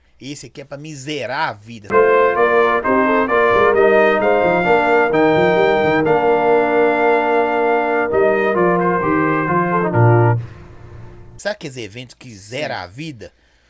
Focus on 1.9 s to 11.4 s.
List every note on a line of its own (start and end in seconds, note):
1.90 2.35 A3
1.90 2.82 F4
1.90 2.36 C5
2.35 2.81 A#3
2.35 2.85 A#4
2.35 2.81 D5
2.82 3.28 C4
2.82 3.28 D#4
2.82 3.06 G4
2.82 3.27 C5
3.06 3.28 A4
3.27 3.51 A#3
3.27 3.75 F4
3.27 4.21 A#4
3.27 3.73 D5
3.54 3.73 G#3
3.73 4.19 G3
3.73 4.63 D#4
3.73 4.20 D#5
4.19 4.42 G#3
4.19 4.66 C5
4.19 5.12 F5
4.43 4.66 F3
4.63 5.10 A#3
4.63 5.09 D4
4.63 9.70 A#4
5.10 5.33 D#3
5.10 6.03 D#4
5.10 6.04 G5
5.35 5.55 F3
5.55 5.78 G3
5.83 6.04 D#3
6.04 8.10 A#3
6.04 8.10 D4
6.04 8.11 F5
8.10 8.55 G3
8.10 8.54 D#4
8.10 8.56 D#5
8.54 9.00 F3
8.54 9.00 F4
8.54 8.79 D5
8.80 9.92 C5
9.02 9.47 D#3
9.02 9.47 G4
9.47 9.93 F3
9.47 9.81 F4
9.70 9.92 A4
9.83 9.91 D#4
9.91 10.39 A#2
9.91 10.37 D4
9.91 10.37 F4
9.91 10.38 A#4